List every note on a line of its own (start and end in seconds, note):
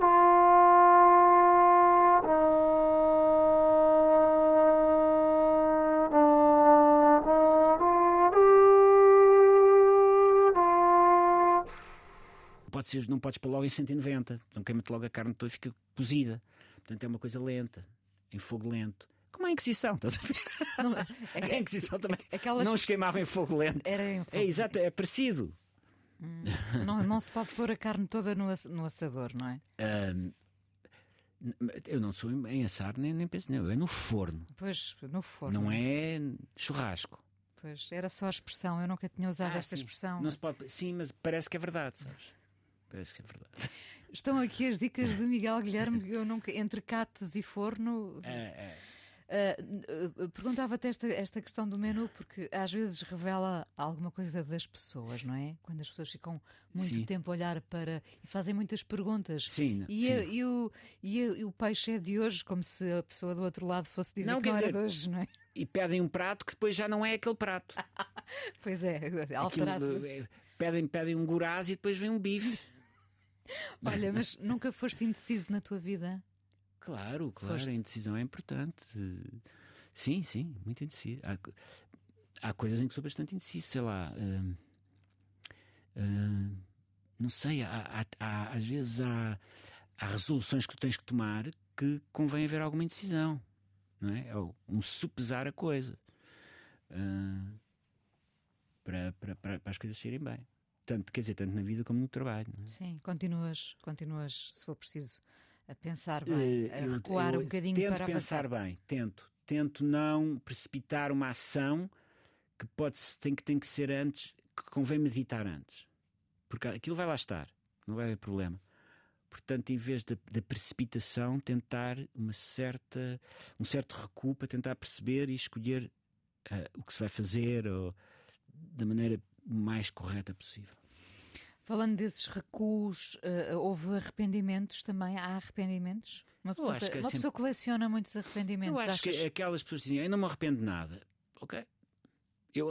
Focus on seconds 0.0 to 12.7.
0.00 2.22 F4
2.24 6.11 D#4
6.11 7.22 D4
7.25 7.79 D#4
7.79 8.32 F4
8.32 10.54 G4
10.54 11.65 F4